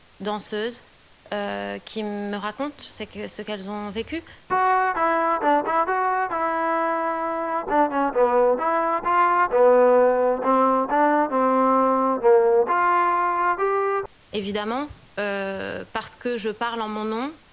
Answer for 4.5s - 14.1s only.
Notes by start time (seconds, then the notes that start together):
4.50 F#4
4.95 E4
5.41 D4
5.65 E4
5.87 F#4
6.30 E4
7.69 D4
7.90 C#4
8.13 B3
8.57 E4
9.04 F4
9.51 B3
10.43 C4
10.90 D4
11.30 C4
12.20 A#3
12.68 F4
13.58 G4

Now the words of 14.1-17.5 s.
Évidemment, euh, parce que je parle en mon nom,